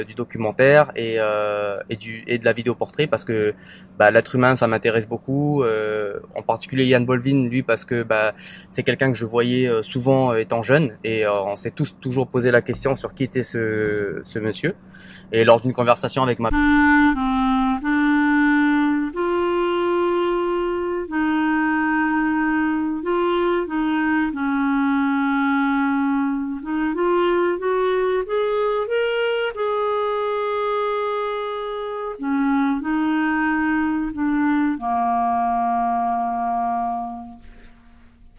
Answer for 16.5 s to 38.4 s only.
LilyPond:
\new Staff \with { instrumentName = "clarinet" } { \time 4/4 \tempo 4 = 92 d'4 c'4 d'2 | f'2. dis'4~ | dis'2 f'4 dis'4 | cis'2.~ cis'8 dis'8 |
f'4 fis'4 gis'4 ais'4 | gis'1 | cis'4 dis'2 d'4 | ais1 | }